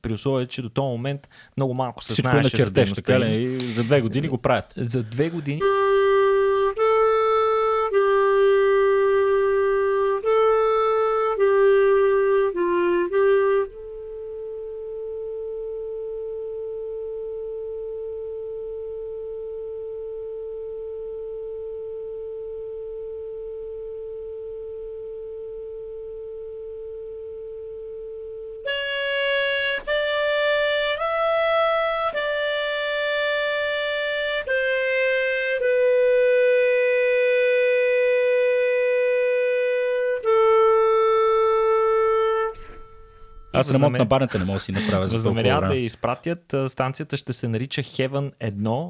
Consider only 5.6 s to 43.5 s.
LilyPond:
\new Staff \with { instrumentName = "clarinet" } { \time 4/4 \tempo 4 = 52 g'4 a'4 g'2 | a'4 g'4 f'8 g'8 a'4~ | a'1~ | a'1~ |
a'1 | cis''4 d''4 e''4 d''4~ | d''4 c''4 b'2~ | b'2 a'2 | }